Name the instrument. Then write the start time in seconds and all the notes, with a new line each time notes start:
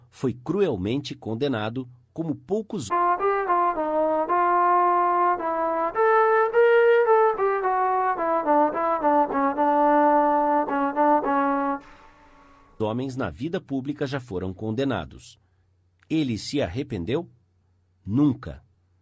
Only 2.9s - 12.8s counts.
trombone
2.90 F4
3.19 G4
3.47 F4
3.75 D#4
4.28 F4
5.38 E4
5.94 A4
6.52 A#4
7.05 A4
7.37 G4
7.62 F#4
8.17 E4
8.44 D4
8.73 E4
9.01 D4
9.32 C#4
9.55 D4
10.69 C#4
10.94 D4
11.24 C#4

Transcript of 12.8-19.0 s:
homens na vida pública já foram condenados. Ele se arrependeu? Nunca.